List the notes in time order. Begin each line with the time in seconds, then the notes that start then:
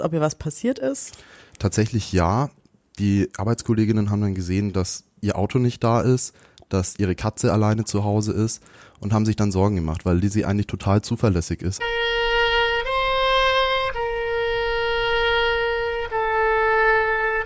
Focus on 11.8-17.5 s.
11.80 A#4
12.85 C5
13.94 A#4
16.11 A4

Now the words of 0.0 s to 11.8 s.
ob ihr was passiert ist? Tatsächlich ja. Die Arbeitskolleginnen haben dann gesehen, dass ihr Auto nicht da ist, dass ihre Katze alleine zu Hause ist und haben sich dann Sorgen gemacht, weil Lizzie eigentlich total zuverlässig ist.